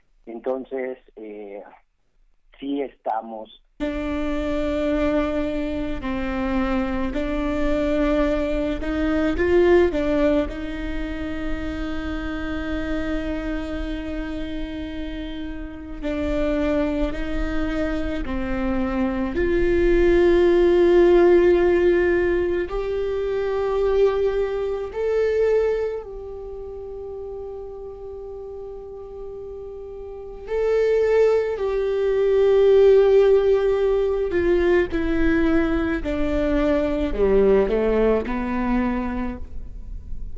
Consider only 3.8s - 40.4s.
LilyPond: \new Staff \with { instrumentName = "viola" } { \time 4/4 \tempo 4 = 54 d'2 c'4 d'4~ | d'8 dis'8 f'8 d'8 dis'2~ | dis'2. d'4 | dis'4 c'4 f'2~ |
f'4 g'2 a'4 | g'1 | a'4 g'2~ g'8 f'8 | e'4 d'4 g8 a8 b4 | }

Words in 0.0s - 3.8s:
Entonces, sí estamos